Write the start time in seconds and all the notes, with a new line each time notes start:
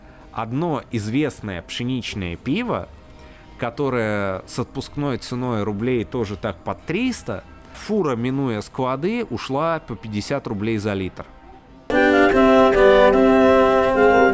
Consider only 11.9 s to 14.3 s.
11.90 B3 D4 G4 G5
12.11 F5
12.32 C4 E5
12.71 G3 B3 D5
13.12 C4 E5
13.94 G#3 G#4 F5
14.10 G3 A#4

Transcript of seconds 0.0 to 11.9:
Одно известное пшеничное пиво, которое с отпускной ценой рублей тоже так под 300, фура, минуя склады, ушла по 50 рублей за литр.